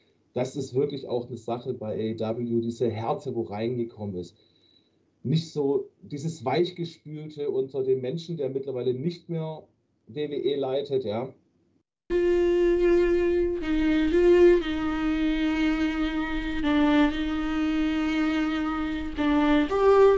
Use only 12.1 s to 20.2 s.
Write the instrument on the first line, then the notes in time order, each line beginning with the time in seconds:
viola
12.10 F4
13.61 D#4
14.12 F4
14.61 D#4
16.63 D4
17.11 D#4
19.17 D4
19.69 G4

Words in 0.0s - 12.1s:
das ist wirklich auch eine Sache bei AEW, diese Härte, wo reingekommen ist. Nicht so dieses Weichgespülte unter dem Menschen, der mittlerweile nicht mehr WWE leitet, ja.